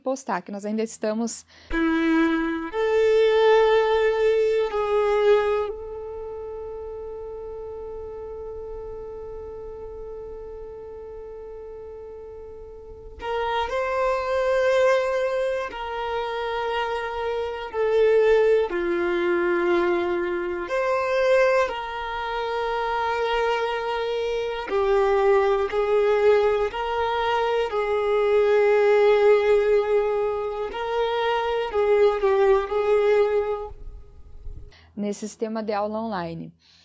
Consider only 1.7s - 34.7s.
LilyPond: \new Staff \with { instrumentName = "violin" } { \time 4/4 \tempo 4 = 60 e'4 a'2 gis'4 | a'1~ | a'2.~ a'8 ais'8 | c''2 ais'2 |
a'4 f'2 c''4 | ais'2. g'4 | gis'4 ais'4 gis'2~ | gis'4 ais'4 gis'8 g'8 gis'4 | }